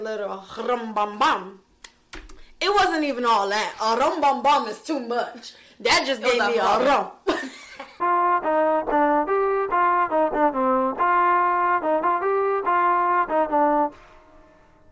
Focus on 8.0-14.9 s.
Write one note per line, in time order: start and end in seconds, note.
8.00 8.42 F4
8.43 8.85 D#4
8.90 9.27 D4
9.27 9.69 G4
9.71 10.10 F4
10.10 10.31 D#4
10.33 10.53 D4
10.53 10.95 C4
10.99 11.82 F4
11.82 12.02 D#4
12.02 12.21 F4
12.21 12.63 G4
12.65 13.28 F4
13.29 13.49 D#4
13.49 13.91 D4